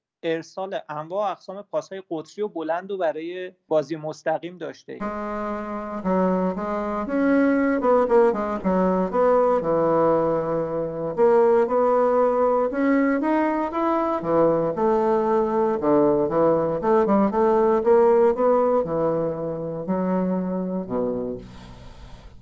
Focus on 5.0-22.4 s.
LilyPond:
\new Staff \with { instrumentName = "bassoon" } { \time 4/4 \tempo 4 = 117 gis2 fis4 gis4 | cis'4. b8 ais8 gis8 fis4 | b4 e2. | ais4 b2 cis'4 |
dis'4 e'4 e4 a4~ | a4 d4 e4 a8 g8 | a4 ais4 b4 e4~ | e4 fis2 b,4 | }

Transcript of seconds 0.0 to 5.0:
ارسال انواع و اقسام پاسهای قطری و بلند و برای بازی مستقیم داشته.